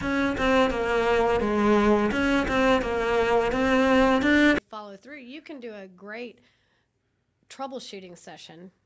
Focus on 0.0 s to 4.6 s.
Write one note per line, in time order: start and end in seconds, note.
0.01 0.36 C#4
0.37 0.70 C4
0.70 1.40 A#3
1.40 2.10 G#3
2.11 2.46 C#4
2.48 2.81 C4
2.81 3.52 A#3
3.52 4.22 C4
4.22 4.57 D4